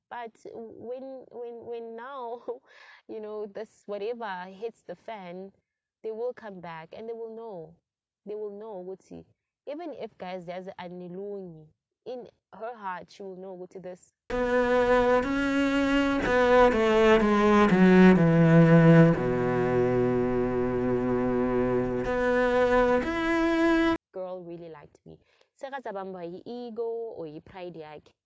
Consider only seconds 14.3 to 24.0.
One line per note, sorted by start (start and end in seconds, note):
14.30 15.23 B3
15.23 16.20 C#4
16.25 16.72 B3
16.72 17.20 A3
17.20 17.69 G#3
17.70 18.16 F#3
18.16 19.13 E3
19.16 22.05 B2
22.05 23.01 B3
23.03 23.96 E4